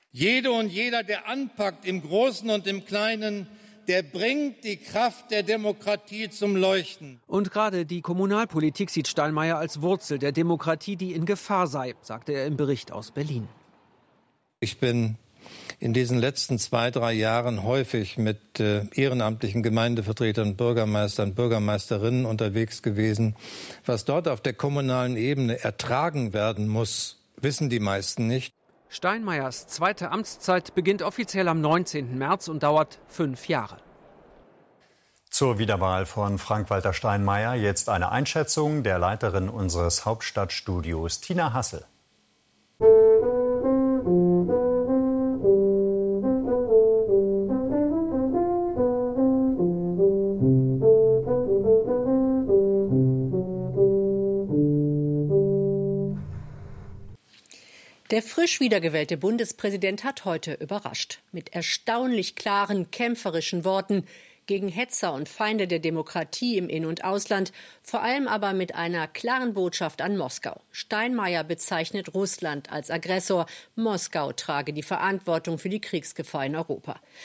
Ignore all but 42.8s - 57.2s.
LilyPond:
\new Staff \with { instrumentName = "tuba" } { \time 4/4 \tempo 4 = 144 a4 b4 c'4 f4 | b4 c'4~ c'16 g4.~ g16~ | g16 c'8 b8 a4 g4 c'8 d'16~ | d'16 e'8 c'8 f'4 b4 c'8.~ |
c'16 f4 g4 c4 a8.~ | a16 b8 g8 a8 b8 c'4 g8.~ | g16 c4 fis4 g4.~ g16 | d2 g2 | }